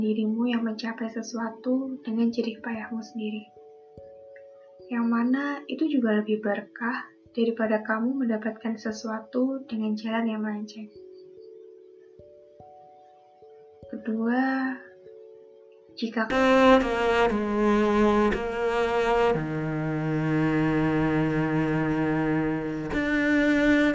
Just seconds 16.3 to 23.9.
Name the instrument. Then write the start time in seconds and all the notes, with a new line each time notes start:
cello
16.30 C4
16.81 A#3
17.30 G#3
18.33 A#3
19.34 D#3
22.93 D4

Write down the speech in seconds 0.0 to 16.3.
dirimu yang mencapai sesuatu dengan jerih payahmu sendiri. Yang mana itu juga lebih berkah daripada kamu mendapatkan sesuatu dengan jalan yang melenceng. Kedua, jika